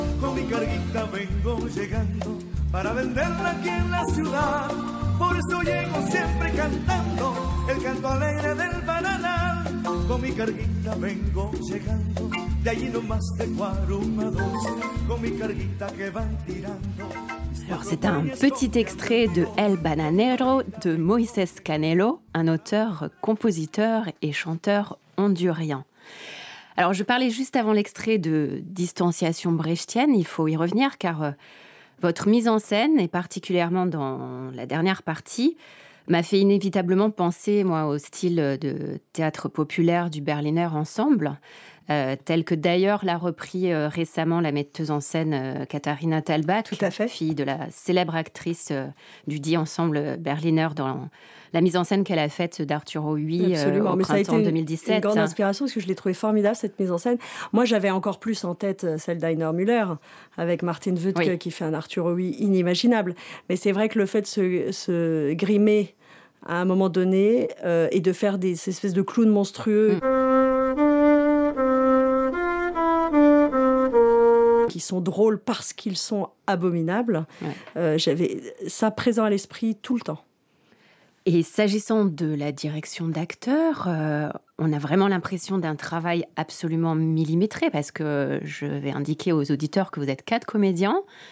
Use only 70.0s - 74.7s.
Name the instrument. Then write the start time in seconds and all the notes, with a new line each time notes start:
bassoon
70.01 C4
70.75 D4
71.55 C4
72.32 F4
72.74 E4
73.11 D4
73.51 C4
73.91 A#3